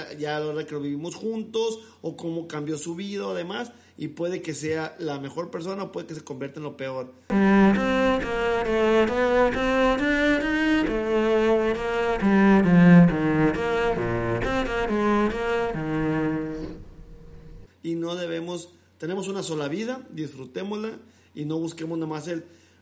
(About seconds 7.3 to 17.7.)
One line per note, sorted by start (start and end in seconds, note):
7.30 7.74 G3
7.76 8.20 C4
8.23 8.66 A#3
8.66 9.08 A3
9.08 9.52 B3
9.54 9.98 C4
9.98 10.41 D4
10.41 10.85 D#4
10.87 11.75 A3
11.75 12.19 A#3
12.21 12.64 G3
12.64 13.08 F3
13.10 13.54 D#3
13.54 13.97 A#3
13.97 14.41 A#2
14.44 14.66 C4
14.66 14.88 A#3
14.88 15.30 G#3
15.30 15.74 A#3
15.74 16.63 D#3